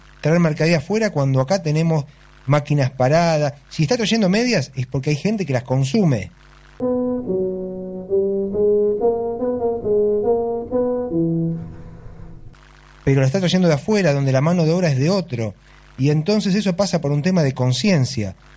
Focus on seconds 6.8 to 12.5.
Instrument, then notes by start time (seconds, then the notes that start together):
tuba
6.80 B3
7.27 F#3
8.09 G3
8.53 G#3
9.00 A#3
9.39 B3
9.59 A#3
9.83 G#3
10.23 A#3
10.71 B3
11.10 E3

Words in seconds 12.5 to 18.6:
pero la está trayendo de afuera donde la mano de obra es de otro. Y entonces eso pasa por un tema de conciencia.